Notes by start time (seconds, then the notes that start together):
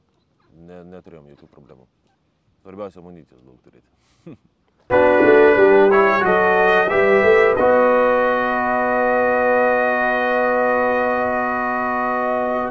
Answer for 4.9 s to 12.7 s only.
4.90 B3 D4 F#4 B4
5.24 A3
5.56 G3 G4
5.90 E4 C#5
6.20 F#3 F#4 A4 D#5
6.89 G3 G4 B4 E5
7.22 A3
7.56 B3 F#4 D#5